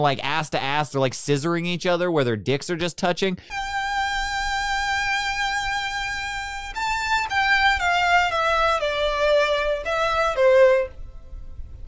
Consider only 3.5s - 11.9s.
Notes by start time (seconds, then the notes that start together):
3.50 G5
6.75 A5
7.29 G5
7.79 F5
8.31 E5
8.79 D5
9.85 E5
10.36 C5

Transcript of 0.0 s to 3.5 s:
like ass to ass. They're like scissoring each other where their dicks are just touching.